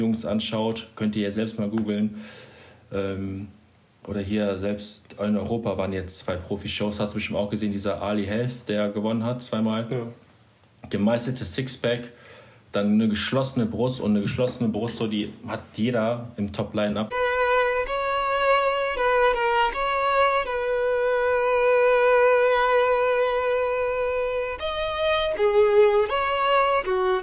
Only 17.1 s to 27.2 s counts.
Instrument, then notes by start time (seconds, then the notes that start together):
violin
17.10 B4
17.86 C#5
18.96 B4
19.34 A#4
19.73 C#5
20.45 B4
24.59 D#5
25.37 G#4
26.09 C#5
26.85 F#4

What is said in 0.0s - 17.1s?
Jungs anschaut, könnt ihr ja selbst mal googeln. Ähm, oder hier selbst in Europa waren jetzt zwei Profi-Shows, hast du bestimmt auch gesehen, dieser Ali Health, der gewonnen hat zweimal. Ja. Gemeißeltes Sixpack, dann eine geschlossene Brust und eine geschlossene Brust, so die hat jeder im Top-Line-Up